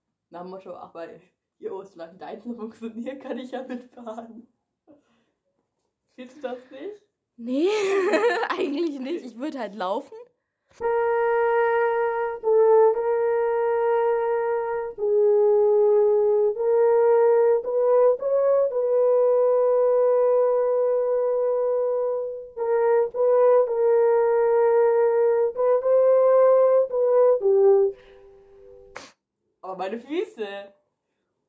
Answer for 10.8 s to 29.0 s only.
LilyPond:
\new Staff \with { instrumentName = "horn" } { \time 4/4 \tempo 4 = 112 ais'2. a'4 | ais'2.~ ais'8. gis'16~ | gis'2~ gis'8. ais'4~ ais'16~ | ais'8. b'4 cis''4 b'4~ b'16~ |
b'1~ | b'2 ais'4 b'4 | ais'2.~ ais'8 b'8 | c''2 b'4 g'4 | }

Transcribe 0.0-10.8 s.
Nach dem Motto, ach weil, Jo, solange deins funktioniert, kann ich ja mitfahren. Fühlst du das nicht? Nee, eigentlich nicht. Ich würde halt laufen.